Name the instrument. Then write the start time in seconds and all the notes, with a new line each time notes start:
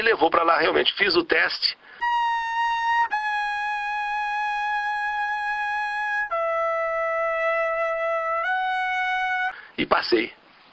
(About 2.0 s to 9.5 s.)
trumpet
2.00 A#5
3.10 G#5
6.30 E5
8.43 F#5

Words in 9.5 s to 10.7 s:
e passei